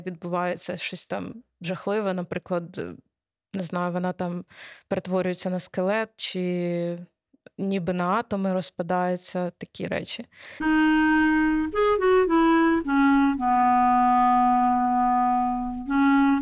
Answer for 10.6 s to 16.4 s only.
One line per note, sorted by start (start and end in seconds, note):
10.60 11.69 D#4
11.72 11.98 G#4
11.98 12.26 F#4
12.26 12.82 E4
12.84 13.36 C#4
13.36 15.86 B3
15.86 16.41 C#4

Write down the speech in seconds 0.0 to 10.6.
відбувається щось там жахливе, наприклад, не знаю, вона там перетворюється на скелет, чи ніби на атоми розпадається, такі речі.